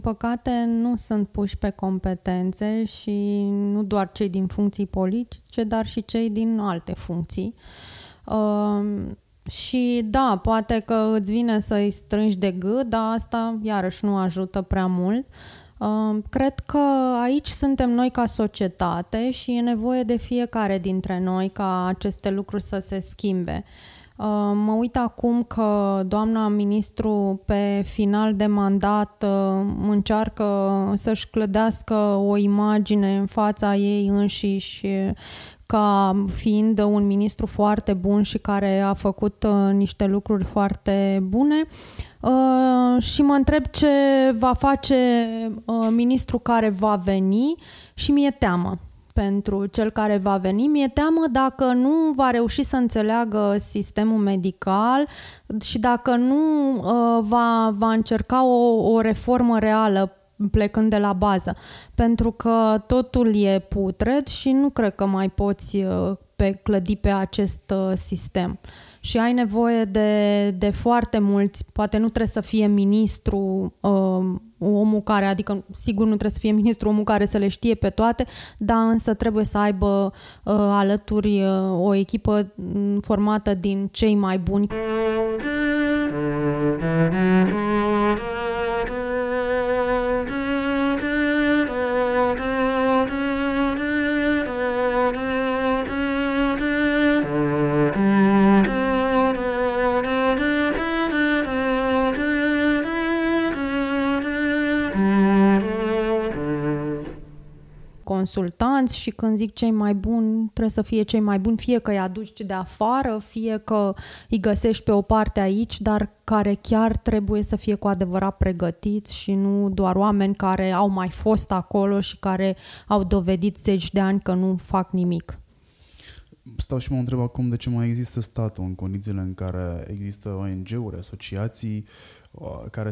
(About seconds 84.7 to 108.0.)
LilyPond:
\new Staff \with { instrumentName = "cello" } { \time 4/4 \tempo 4 = 86 a4 d'4 d4 e8 fis8 | gis4 ais4 b2 | cis'4 d'4 b4 c'4 | cis'4 d'4 b4 c'4 |
cis'4 d'4 d4 g4 | c'4 b4 c'8 d'8 e'8 d'8 | c'4 d'4 e'4 cis'4 | d'4 g4 a4 d4 | }